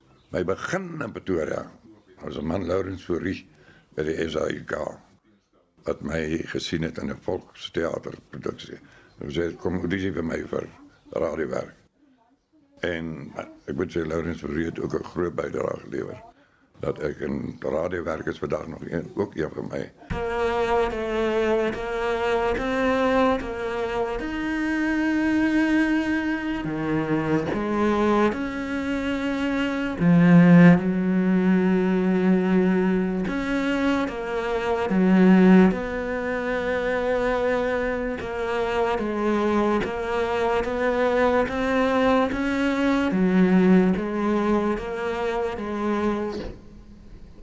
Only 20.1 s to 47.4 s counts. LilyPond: \new Staff \with { instrumentName = "cello" } { \time 4/4 \tempo 4 = 73 ais4 a4 ais4 c'4 | ais4 dis'2. | dis4 gis4 cis'2 | f4 fis2. |
cis'4 ais4 fis4 b4~ | b2 ais4 gis4 | ais4 b4 c'4 cis'4 | fis4 gis4 ais4 gis4 | }